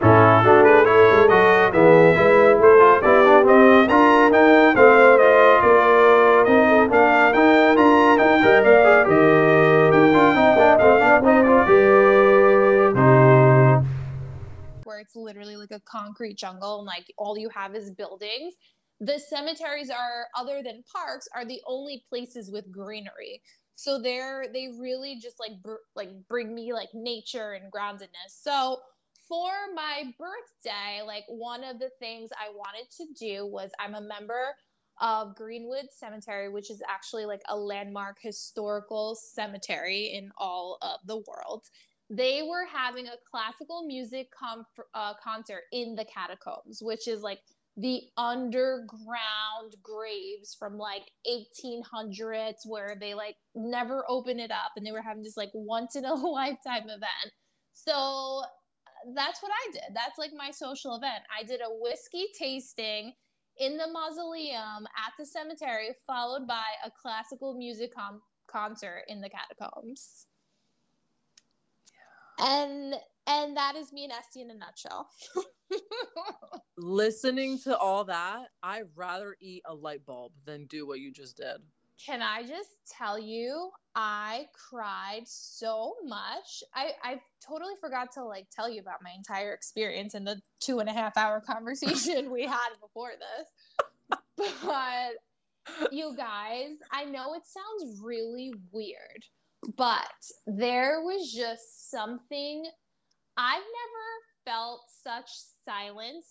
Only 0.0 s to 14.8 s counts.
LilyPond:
<<
  \new Staff \with { instrumentName = "trumpet" } { \time 4/4 \tempo 4 = 139 a'4. b'8 cis''4 dis''4 | e''2 c''4 d''4 | dis''4 ais''4 g''4 f''4 | dis''4 d''2 dis''4 |
f''4 g''4 ais''4 g''4 | f''4 dis''2 g''4~ | g''4 f''4 dis''8 d''4.~ | d''2 c''2 | }
  \new Staff \with { instrumentName = "horn" } { \time 4/4 e'4 fis'8 gis'8 a'2 | gis'4 b'4 a'4 g'4~ | g'4 ais'2 c''4~ | c''4 ais'2~ ais'8 a'8 |
ais'2.~ ais'8 dis''8 | d''4 ais'2. | dis''4. d''8 c''4 b'4~ | b'2 g'2 | }
  \new Staff \with { instrumentName = "trombone" } { \time 4/4 cis'4 d'4 e'4 fis'4 | b4 e'4. f'8 e'8 d'8 | c'4 f'4 dis'4 c'4 | f'2. dis'4 |
d'4 dis'4 f'4 dis'8 ais'8~ | ais'8 gis'8 g'2~ g'8 f'8 | dis'8 d'8 c'8 d'8 dis'8 f'8 g'4~ | g'2 dis'2 | }
  \new Staff \with { instrumentName = "tuba" } { \time 4/4 a,4 a4. gis8 fis4 | e4 gis4 a4 b4 | c'4 d'4 dis'4 a4~ | a4 ais2 c'4 |
ais4 dis'4 d'4 dis'8 g8 | ais4 dis2 dis'8 d'8 | c'8 ais8 a8 b8 c'4 g4~ | g2 c2 | }
>>